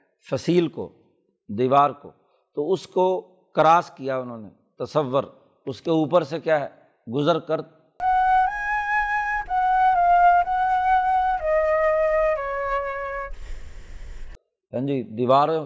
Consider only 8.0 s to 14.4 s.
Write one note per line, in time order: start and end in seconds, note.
8.00 8.46 F#5
8.46 9.43 G#5
9.47 9.95 F#5
9.95 10.43 F5
10.43 11.39 F#5
11.39 12.35 D#5
12.35 13.32 C#5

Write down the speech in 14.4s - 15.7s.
یعنی جی دیوار